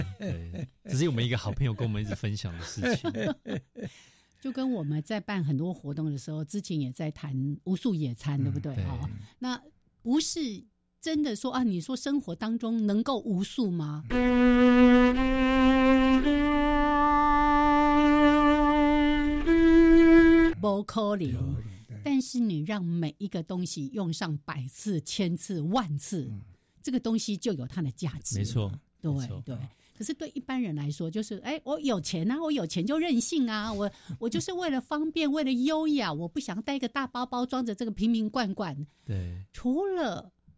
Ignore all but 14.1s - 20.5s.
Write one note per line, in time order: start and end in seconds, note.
14.11 15.15 B3
15.15 16.22 C4
16.23 19.45 D4
19.46 20.53 E4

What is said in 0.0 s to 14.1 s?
对， 这是我们一个好朋友跟我们一直分享的事情。就跟我们在办很多活动的时候，之前也在谈无数野餐，对不对？哈，那不是真的说啊，你说生活当中能够无数吗？